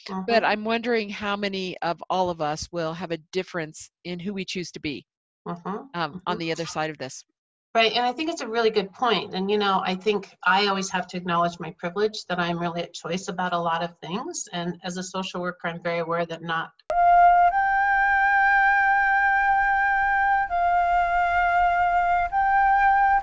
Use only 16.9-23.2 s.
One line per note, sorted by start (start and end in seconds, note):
16.90 17.50 F5
17.50 20.49 G5
20.49 22.29 F5
22.31 23.21 G5